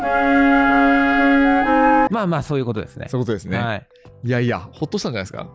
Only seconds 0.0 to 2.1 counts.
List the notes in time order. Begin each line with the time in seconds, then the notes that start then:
0.00 C#4 G#4 F5
0.67 C#3
1.17 C#4
1.42 F#5
1.61 C4 D#4 G#5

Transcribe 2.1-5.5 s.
まあまあそういうことですねそういうことですね。はいいやいや、ほっとしたんじゃないですか？